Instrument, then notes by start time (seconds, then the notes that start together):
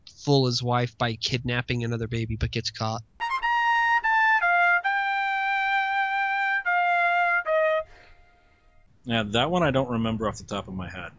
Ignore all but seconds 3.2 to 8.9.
trumpet
3.20 A#5
3.30 C6
3.42 A#5
4.03 A5
4.40 F5
4.83 G5
6.64 F5
7.45 D#5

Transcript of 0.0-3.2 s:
fool his wife by kidnapping another baby, but gets caught.